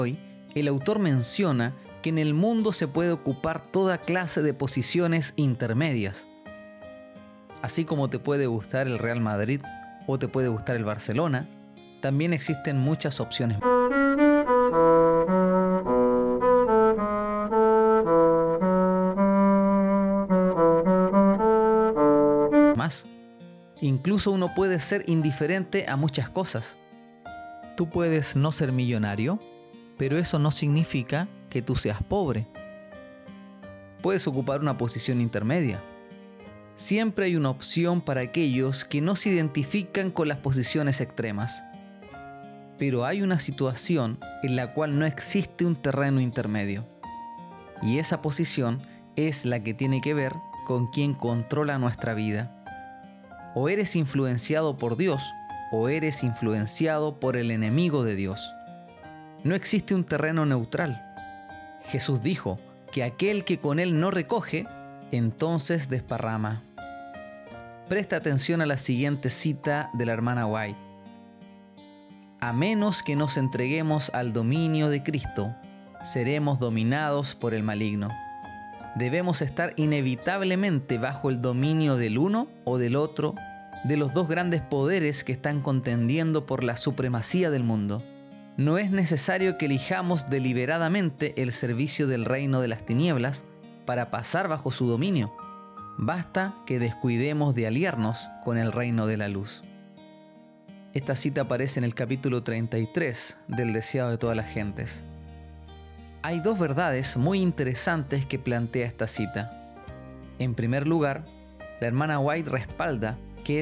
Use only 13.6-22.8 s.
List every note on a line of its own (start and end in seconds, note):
13.61 13.89 B3
13.89 14.17 C#4
14.17 14.44 D4
14.45 14.70 B3
14.70 15.26 E3
15.26 15.81 F#3
15.84 16.39 B2
16.39 16.66 B3
16.66 16.93 A3
16.96 17.49 G#3
17.49 18.03 A3
18.03 18.59 E3
18.59 19.15 F#3
19.15 20.26 G3
20.28 20.54 F#3
20.54 20.82 E3
20.84 21.11 F#3
21.11 21.37 G3
21.37 21.93 A3
21.94 22.50 D3
22.50 22.75 D4